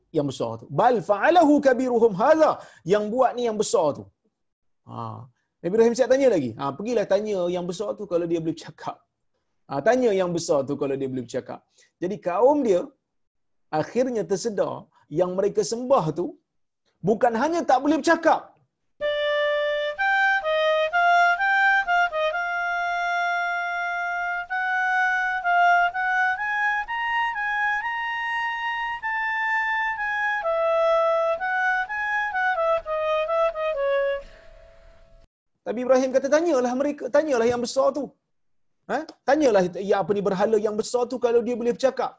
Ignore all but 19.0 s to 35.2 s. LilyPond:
\new Staff \with { instrumentName = "clarinet" } { \time 4/4 \tempo 4 = 126 d''2 g''4 dis''4 | f''4 g''4 f''8 dis''8 f''4~ | f''2.~ f''8 fis''8~ | fis''4. f''4 fis''4 gis''8~ |
gis''8 ais''4 gis''4 ais''4.~ | ais''4 a''2 gis''4 | e''2 fis''4 gis''4 | fis''8 e''8 dis''4 e''8 dis''8 cis''4 | }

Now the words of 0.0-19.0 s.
yang besar tu. Bal fa'alahu kabiruhum hadha. Yang buat ni yang besar tu. Ha. Nabi Ibrahim siap tanya lagi. Ha, pergilah tanya yang besar tu kalau dia boleh bercakap. Ha, tanya yang besar tu kalau dia boleh bercakap. Jadi kaum dia akhirnya tersedar yang mereka sembah tu bukan hanya tak boleh bercakap.